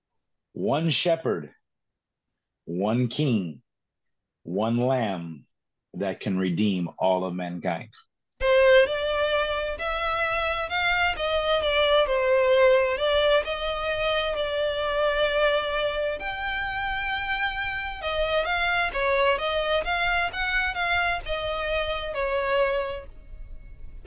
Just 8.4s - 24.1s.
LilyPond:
\new Staff \with { instrumentName = "violin" } { \time 4/4 \tempo 4 = 131 c''4 d''2 e''4~ | e''4 f''4 dis''4 d''4 | c''2 d''4 dis''4~ | dis''4 d''2.~ |
d''4 g''2.~ | g''4 dis''4 f''4 cis''4 | dis''4 f''4 fis''4 f''4 | dis''2 cis''2 | }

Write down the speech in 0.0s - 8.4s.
one shepherd, one king, one lamb that can redeem all of mankind.